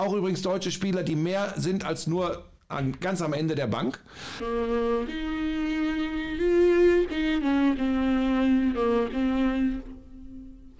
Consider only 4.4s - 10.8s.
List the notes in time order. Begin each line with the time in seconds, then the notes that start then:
4.40 A#3
5.08 D#4
6.38 F4
7.10 D#4
7.41 C#4
7.77 C4
8.75 A#3
9.12 C4